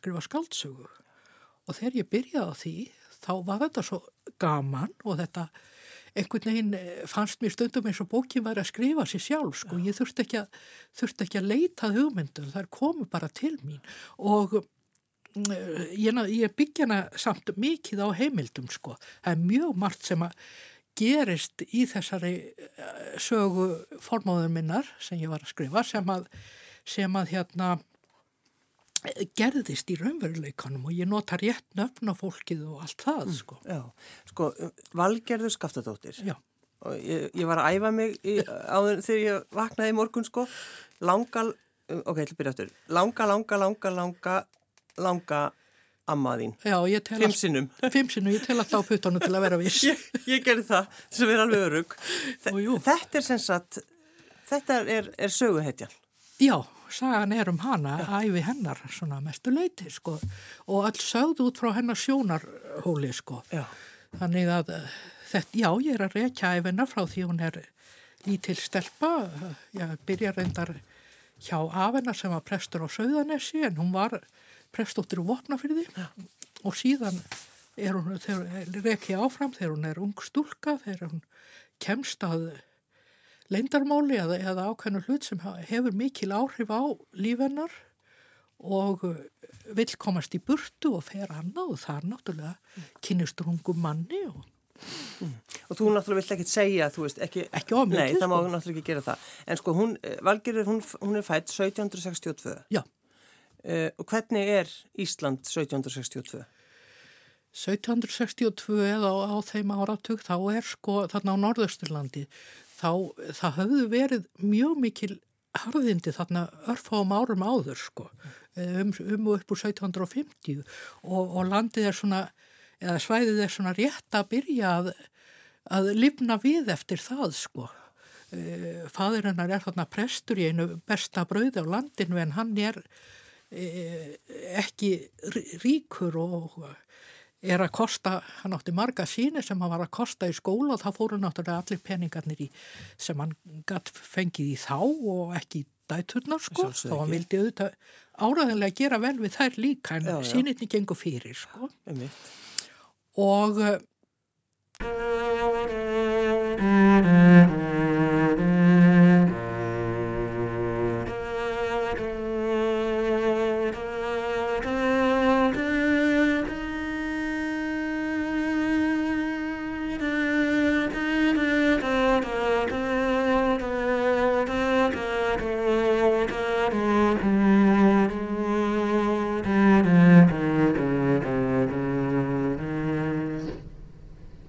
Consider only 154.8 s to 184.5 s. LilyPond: \new Staff \with { instrumentName = "cello" } { \time 4/4 \tempo 4 = 67 ais4 a4 g8 f8 dis4 | f4 ais,2 ais4 | a2 ais4 c'4 | d'4 dis'2.~ |
dis'4 d'4 dis'8 d'8 c'8 ais8 | c'4 b4 c'8 ais8 a4 | ais8 gis8 g4 gis4. g8 | f8 dis8 cis8 c8 cis4 dis4 | }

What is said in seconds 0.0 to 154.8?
skrifa skaldsögu og þegar ég byrjaði á því þá var þetta svo gaman og þetta einhvern veginn eh, fannst mér stundum eins og bókin var að skrifa sér sjálf sko, ég þurfti ekki að, þurfti ekki að leitað hugmyndum, þar komu bara til mín. Og mm, ég, ég byggja hana samt mikið á heimildum sko, það er mjög margt sem að gerist í þessari eh, sögu formóður minnar sem ég var að skrifa sem að, sem að hérna gerðist í raunveruleikanum og ég nota rétt nöfn á fólkið og allt það mm, sko. Já, sko, Valgerður Skaftadóttir. Já. og ég, ég var að æfa mig í, áður þegar ég vaknaði í morgun sko, langa ok, ég að byrja aftur, langa, langa, langa langa, langa ammaðín, fimm sinnum. Fimm sinnum, ég tel alltaf á puttunum til að vera viss. Ég, ég gerði það, sem er alveg örug þetta er sem sagt þetta er, er söguhetjan. Já, sagan er um hana, æfi hennar svona mestu leiti sko. Og alls sögð út frá hennar sjónarhóli sko. Já. Þannig að eh, þetta, já, ég er að rekja æfina frá því hún er lítil stelpa, ég byrja reyndar hjá afennar sem var prestur á Söðanesi en hún var prestóttir úr Vopnafyrði og síðan er hún, rekja áfram þegar hún er ung stúlka, þegar hún kemst að leindarmáli eða, eða ákveðnu hlut sem hefur mikil áhrif á lífennar og uh, vill komast í burtu og fer annað og það er náttúrulega kynnistrungum manni og Mm. Og þú náttúrulega vilt ekki segja, veist, ekki... Ekki ofmikið, Nei, það má sko. náttúrulega ekki gera það. En sko, hún, Valgerður, hún, hún er fætt 1762. já, Uh, og hvernig er Ísland 1762? 1762 eða á, á þeim áratug þá er sko þarna á Norðausturlandi þá það höfðu verið mjög mikil harðindi þarna örfáum árum áður sko um, um og upp úr 1750 og, og landið er svona eða svæðið er svona rétt að byrja að, að lifna við eftir það sko. Uh, fadir hennar er þarna prestur í einu besta brauði á landinu en hann er uh, ekki rí- ríkur og er að kosta, hann átti marga síni sem hann var að kosta í skóla og það fóru náttúrulega allir peningarnir í sem hann gatt fengið í þá og ekki í dæturnar sko, þá hann vildi auðvitað áraðinlega gera vel við þær líka en Já, já. sínirni gengur fyrir sko Einmitt. og eh,